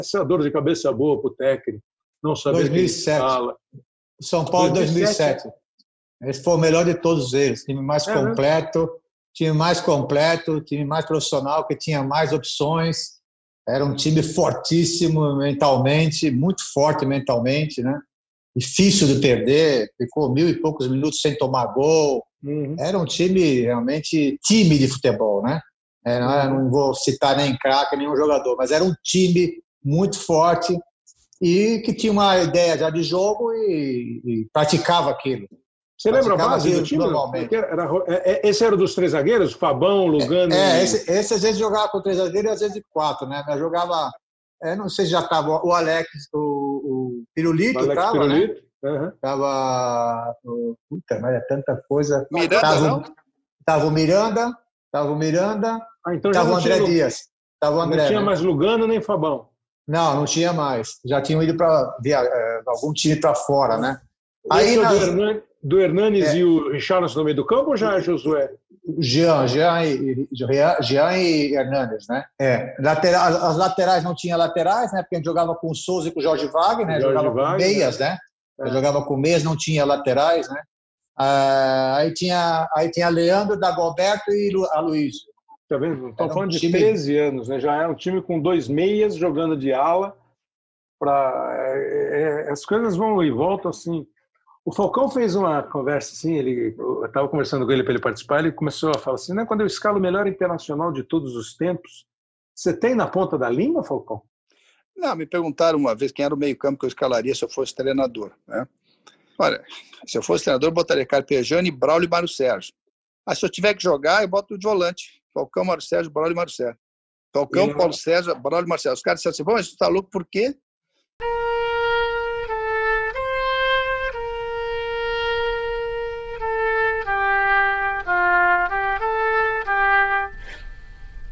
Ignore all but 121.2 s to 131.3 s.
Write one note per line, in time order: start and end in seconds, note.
121.20 122.48 A#4
122.48 123.13 A4
123.14 124.12 C5
124.13 126.40 A#4
126.40 127.05 A4
127.05 128.03 G4
128.05 128.69 F4
128.69 128.99 G4
128.99 129.65 A4
129.65 130.31 G4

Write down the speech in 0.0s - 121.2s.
Essa dor de cabeça boa para o técnico, não saber 2007. Fala. São Paulo 2007. 2007. Esse foi o melhor de todos eles. Time mais completo, time mais completo, time mais profissional, que tinha mais opções. Era um time fortíssimo mentalmente, muito forte mentalmente, né? Difícil de perder, ficou mil e poucos minutos sem tomar gol. Uhum. Era um time realmente time de futebol, né? É, não vou citar nem craque, nenhum jogador, mas era um time muito forte e que tinha uma ideia já de jogo e, e praticava aquilo. Você lembra a base do time? Era, é, é, esse era dos três zagueiros? Fabão, Lugano? É, é esse, esse, às vezes jogava com três zagueiros e às vezes quatro, né? Mas jogava, é, não sei se já estava o Alex, o, o Pirulito estava, Pirulito. né? Uhum. Tava, puta, mas é tanta coisa. Miranda, tava, não? Tava o Miranda, tava o Miranda, ah, então tava o André tinha, Dias. Tava o André, não tinha né? mais Lugano nem Fabão. Não, não tinha mais. Já tinham ido para algum time para fora, né? Aí nas... do, Hernanes é. e o Richarlison no meio do campo ou já é Josué? Jean, Jean e, Jean e Hernanes, né? É. Lateral, as laterais não tinha laterais, né? Porque a gente jogava com o Souza e com o Jorge Wagner, né? Jorge jogava Wagner, com meias, né? É. Jogava com meias, não tinha laterais, né? Ah, aí tinha aí tinha Leandro, Dagoberto e a Luiz. Tá vendo? Estamos falando um de time... 13 anos, né? Já é um time com dois meias jogando de ala. Pra... É, é, as coisas vão e voltam assim. O Falcão fez uma conversa assim, ele, eu estava conversando com ele para ele participar, ele começou a falar assim, né, quando eu escalo o melhor internacional de todos os tempos, você tem na ponta da língua, Falcão? Não, me perguntaram uma vez quem era o meio campo que eu escalaria se eu fosse treinador. Né? Olha, se eu fosse treinador, eu botaria Carpejani, Braulio e Mário Sérgio. Mas se eu tiver que jogar, eu boto de volante. Falcão, Mário Sérgio, Braulio e Mário Sérgio. Falcão, e... Paulo César, Braulio e Sérgio. Os caras disseram assim, bom, mas está louco por quê?